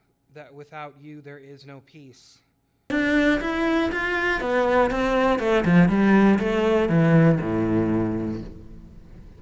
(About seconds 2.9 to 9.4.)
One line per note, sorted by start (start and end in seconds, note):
2.90 3.40 D4
3.40 3.90 E4
3.91 4.40 F4
4.40 4.90 B3
4.90 5.39 C4
5.39 5.64 A3
5.65 5.88 F3
5.88 6.38 G3
6.39 6.89 A3
6.89 7.39 E3
7.41 8.41 A2